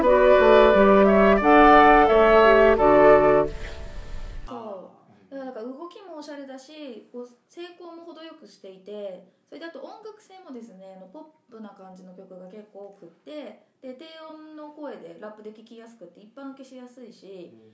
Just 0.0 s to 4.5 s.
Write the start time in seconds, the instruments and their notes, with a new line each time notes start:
0.00 bassoon B3, clarinet F#4, oboe B4, flute D5
0.39 bassoon A3
0.73 bassoon G3, clarinet G4
1.04 oboe C#5, flute E5
1.36 bassoon D4, clarinet A4, oboe D5, flute F#5
2.07 bassoon A3, oboe C#5, flute E5
2.43 clarinet G4
2.77 bassoon D3, clarinet F#4, oboe A4, flute D5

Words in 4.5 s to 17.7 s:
そう。だからだから動きもおしゃれだしこう成功も程よくしていてそれであと音楽性もですねあのポップな感じの曲が結構多くってで低音の声でラップで聴きやすくて一般受けしやすいし